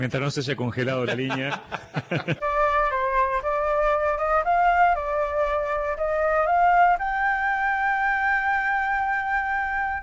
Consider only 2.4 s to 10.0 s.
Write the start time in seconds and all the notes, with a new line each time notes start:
2.40 D5
2.90 C5
3.42 D5
4.18 D#5
4.44 F5
4.95 D5
5.97 D#5
6.46 F5
6.99 G5